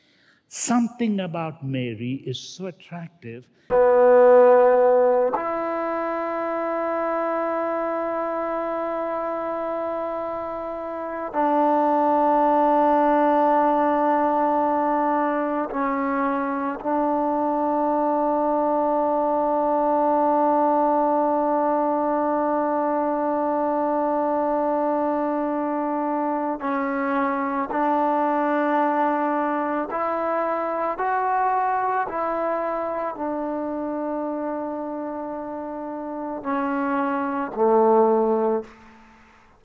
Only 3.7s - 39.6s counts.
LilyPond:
\new Staff \with { instrumentName = "trombone" } { \time 4/4 \tempo 4 = 55 b4. e'2~ e'8~ | e'2. d'4~ | d'2. cis'4 | d'1~ |
d'1~ | d'4 cis'4 d'2 | e'4 fis'4 e'4 d'4~ | d'2 cis'4 a4 | }